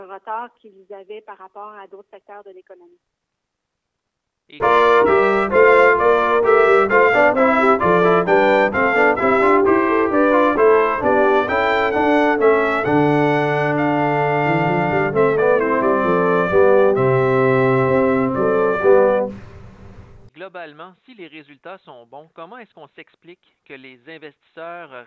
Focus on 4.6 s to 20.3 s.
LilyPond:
<<
  \new Staff \with { instrumentName = "trumpet" } { \time 4/4 \tempo 4 = 131 d''4 e''4 f''4 d''4 | e''4 f''4 e''4 d''4 | g''4 f''4 e''4 c''4 | d''4 c''4 d''4 g''4 |
fis''4 e''4 fis''2 | f''2. e''8 d''8 | c''8 d''2~ d''8 e''4~ | e''2 d''2 | }
  \new Staff \with { instrumentName = "horn" } { \time 4/4 ais'2 c''4 ais'4~ | ais'4 c''8 d''8 c''8 g'8 a'4 | b'4 a'4 g'4. a'8 | b'4 a'4 g'4 a'4~ |
a'1~ | a'1 | e'4 a'4 g'2~ | g'2 a'4 g'4 | }
  \new Staff \with { instrumentName = "trombone" } { \time 4/4 f'4 g'4 f'2 | g'4 f'8 d'8 e'4 f'8 e'8 | d'4 c'8 d'8 e'8 f'8 g'4~ | g'8 f'8 e'4 d'4 e'4 |
d'4 cis'4 d'2~ | d'2. c'8 b8 | c'2 b4 c'4~ | c'2. b4 | }
  \new Staff \with { instrumentName = "tuba" } { \time 4/4 ais4 g4 a4 ais4 | a8 g8 a8 b8 c'4 f4 | g4 a8 b8 c'8 d'8 e'4 | d'4 a4 b4 cis'4 |
d'4 a4 d2~ | d4. e8 f8 g8 a4~ | a8 g8 f4 g4 c4~ | c4 c'4 fis4 g4 | }
>>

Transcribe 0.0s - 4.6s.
retard qu'ils avaient par rapport à d'autres secteurs de l'économie. Et